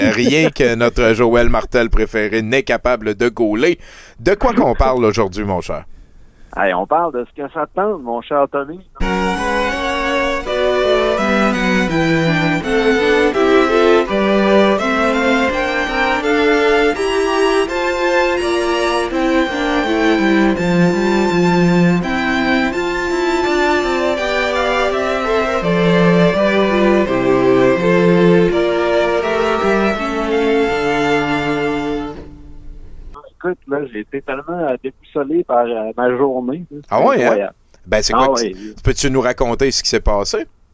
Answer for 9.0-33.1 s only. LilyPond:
<<
  \new Staff \with { instrumentName = "violin" } { \time 4/4 \tempo 4 = 83 fis''2 d''4 e''8 fis''8 | g''4 fis''4 e''4 d''4 | e''8 f''8 g''4 f''4 ais''4 | a''4 ais''4 g''2 |
a''2 g''4 a''4~ | a''4 g''8 f''8 e''4 d''4~ | d''4 c''2 d''4 | e''4. f''2~ f''8 | }
  \new Staff \with { instrumentName = "violin" } { \time 4/4 ais'8 b'8 cis''4 b'2~ | b'4 a'4 g'8 a'8 b'4 | c''4. ais'8 a'4 g'4 | c''4 d''4 c''2~ |
c''1 | d''2~ d''8 c''4. | b'4 g'4 a'4 ais'4~ | ais'4 a'2. | }
  \new Staff \with { instrumentName = "viola" } { \time 4/4 cis'2 fis'4 b4 | e'8 d'8 c'8 d'8 e'8 f'8 g'4 | c'4 d'2 g'4 | f'2 e'8 d'8 e'4 |
f'2 c'4 f'4~ | f'4 g'4. a'16 ais'16 a'4 | g'8 f'8 e'4 f'2 | g'4 cis'4 d'2 | }
  \new Staff \with { instrumentName = "cello" } { \time 4/4 fis8 gis8 ais4 b8 a8 g8 fis8 | e4 a8 b8 c'4 g4 | a4 ais8 c'8 d'4 e'4 | f'4 ais4 c'8 ais8 a8 g8 |
f8 g8 f4 e'4 f'8 e'8 | d'8 c'8 b4 c'4 f4 | g4 c4 f4 ais4 | a8 g8 a4 d2 | }
>>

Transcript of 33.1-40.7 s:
Écoute, là, j'ai été tellement euh, déboussolé par euh, ma journée. Ah ouais, hein? Ben, c'est Ah quoi? Peux-tu nous raconter ce qui s'est passé?